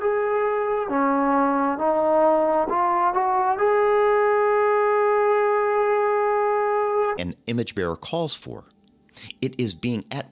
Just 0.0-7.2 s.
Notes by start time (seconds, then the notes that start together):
0.00 G#4
0.88 C#4
1.77 D#4
2.69 F4
3.13 F#4
3.58 G#4